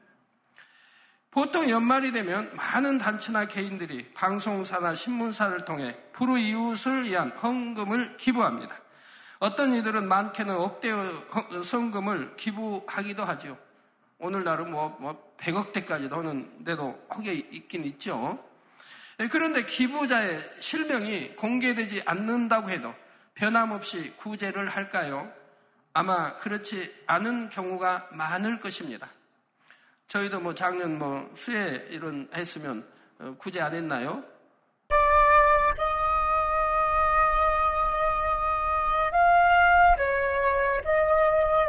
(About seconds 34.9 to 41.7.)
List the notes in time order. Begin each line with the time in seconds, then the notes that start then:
34.90 D5
35.77 D#5
39.12 F5
39.97 C#5
40.84 D#5